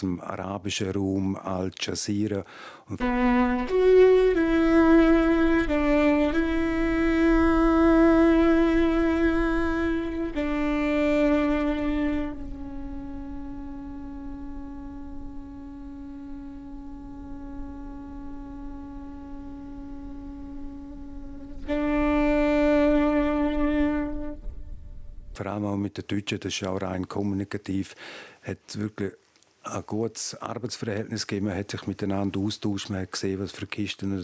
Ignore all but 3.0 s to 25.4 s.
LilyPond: \new Staff \with { instrumentName = "viola" } { \time 4/4 \tempo 4 = 90 b4 fis'4 e'2 | d'4 e'2.~ | e'2. d'4~ | d'2 cis'2~ |
cis'1~ | cis'1~ | cis'1 | d'1 | }